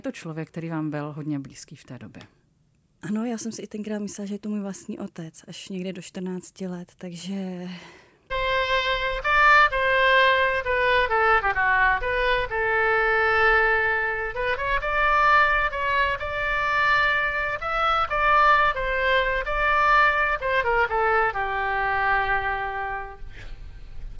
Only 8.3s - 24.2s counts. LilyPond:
\new Staff \with { instrumentName = "oboe" } { \time 4/4 \tempo 4 = 129 c''2 d''4 c''4~ | c''4 b'4 a'8. g'16 fis'4 | b'4 a'2.~ | a'4 b'8 cis''8 d''2 |
cis''4 d''2. | e''4 d''4. c''4. | d''2 c''8 ais'8 a'4 | g'1 | }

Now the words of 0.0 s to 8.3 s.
to člověk, který vám byl hodně blízký v té době. Ano, já jsem si i tenkrát myslela, že je to můj vlastní otec, až někde do 14 let, takže